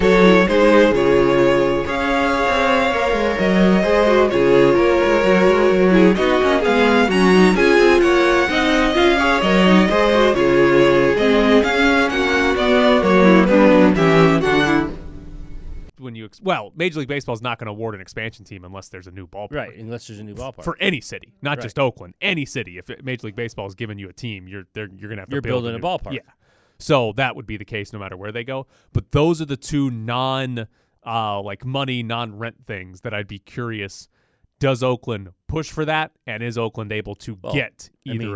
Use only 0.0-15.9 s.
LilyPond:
<<
  \new Staff \with { instrumentName = "violin" } { \time 4/4 \tempo 4 = 129 cis''4 c''4 cis''2 | f''2.~ f''16 dis''8.~ | dis''4~ dis''16 cis''2~ cis''8.~ | cis''4~ cis''16 dis''4 f''4 ais''8.~ |
ais''16 gis''4 fis''2 f''8.~ | f''16 dis''2 cis''4.~ cis''16 | dis''4 f''4 fis''4 d''4 | cis''4 b'4 e''4 fis''4 | }
  \new Staff \with { instrumentName = "violin" } { \time 4/4 a'4 gis'2. | cis''1~ | cis''16 c''4 gis'4 ais'4.~ ais'16~ | ais'8. gis'8 fis'4 gis'4 fis'8.~ |
fis'16 gis'4 cis''4 dis''4. cis''16~ | cis''4~ cis''16 c''4 gis'4.~ gis'16~ | gis'2 fis'2~ | fis'8 e'8 d'4 g'4 fis'8 e'8 | }
  \new Staff \with { instrumentName = "viola" } { \time 4/4 fis'8 e'8 dis'4 f'2 | gis'2~ gis'16 ais'4.~ ais'16~ | ais'16 gis'8 fis'8 f'2 fis'8.~ | fis'8. e'8 dis'8 cis'8 b4 cis'8 dis'16~ |
dis'16 f'2 dis'4 f'8 gis'16~ | gis'16 ais'8 dis'8 gis'8 fis'8 f'4.~ f'16 | c'4 cis'2 b4 | ais4 b4 cis'4 d'4 | }
  \new Staff \with { instrumentName = "cello" } { \time 4/4 fis4 gis4 cis2 | cis'4~ cis'16 c'4 ais8 gis8 fis8.~ | fis16 gis4 cis4 ais8 gis8 fis8 gis16~ | gis16 fis4 b8 ais8 gis4 fis8.~ |
fis16 cis'8 c'8 ais4 c'4 cis'8.~ | cis'16 fis4 gis4 cis4.~ cis16 | gis4 cis'4 ais4 b4 | fis4 g8 fis8 e4 d4 | }
>>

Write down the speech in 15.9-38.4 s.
When you ex- well, Major League Baseball is not going to award an expansion team unless there's a new ballpark, right? Unless there's a new ballpark. For any city, not Right. just Oakland, any city. If Major League Baseball is giving you a team, you're they're, you're going to have to You're build building a new- ballpark. Yeah, so that would be the case no matter where they go. But those are the two non uh, like money non rent things that I'd be curious. Does Oakland push for that, and is Oakland able to Well, get I either mean,